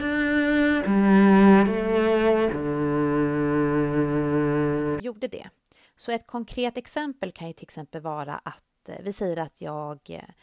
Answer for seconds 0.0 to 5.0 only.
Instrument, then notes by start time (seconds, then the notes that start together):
cello
0.00 D4
0.86 G3
1.66 A3
2.52 D3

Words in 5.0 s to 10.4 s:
gjorde det. Så ett konkret exempel kan ju till exempel vara att eh, vi säger att jag